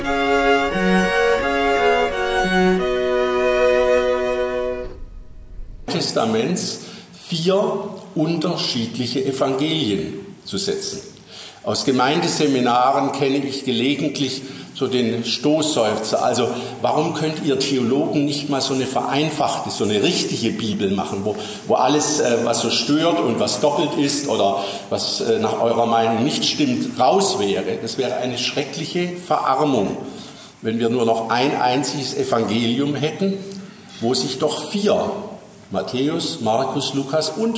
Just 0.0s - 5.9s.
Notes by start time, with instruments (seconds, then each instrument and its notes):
0.00 cello C#4, viola G#4, violin C#5 F5
0.70 cello F#3, viola A#4, violin F#5
1.04 cello A#3
1.40 cello C#4, viola G#4, violin F5
1.77 cello B3
2.09 cello A#3, viola F#4, violin F#5
2.43 cello F#3
2.77 cello B3, violin B4 D#5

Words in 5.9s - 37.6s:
Testaments, vier unterschiedliche Evangelien zu setzen. Aus Gemeindeseminaren kenne ich gelegentlich so den Stoßseufzer. Also warum könnt ihr Theologen nicht mal so eine vereinfachte, so eine richtige Bibel machen, wo, wo alles, äh, was so stört und was doppelt ist oder was äh, nach eurer Meinung nicht stimmt, raus wäre? Das wäre eine schreckliche Verarmung, wenn wir nur noch ein einziges Evangelium hätten, wo sich doch vier, Matthäus, Markus, Lukas und